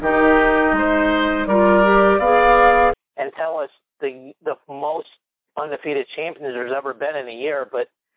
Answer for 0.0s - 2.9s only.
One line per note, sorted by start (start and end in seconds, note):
0.00 0.72 D#3
0.00 1.48 D#4
0.00 0.75 G4
0.00 1.46 D#5
0.72 1.45 G#3
0.72 1.47 C5
1.46 2.18 G3
1.46 1.83 F4
1.46 2.19 A#4
1.46 2.19 D5
1.83 2.20 G4
2.18 2.91 B3
2.18 2.94 G#4
2.18 2.92 D5
2.18 2.92 F5